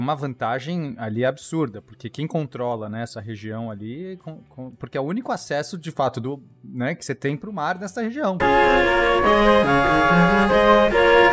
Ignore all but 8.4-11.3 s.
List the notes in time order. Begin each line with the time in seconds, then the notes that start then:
8.40 C#4 F4 G#4 C#5
8.64 C4
8.83 A#3 A#4
9.05 C#5
9.23 G#3 G#4 D#5
9.44 C5
9.63 C#3 C#5 F5
9.87 D#3
10.09 F3
10.28 G3
10.48 G#3 C5 D#5
10.90 A#3 F4 A#4 C#5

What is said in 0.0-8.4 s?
uma vantagem ali absurda, porque quem controla né, essa região ali, com- com- porque é o único acesso de fato do, né, que você tem para o mar nessa região,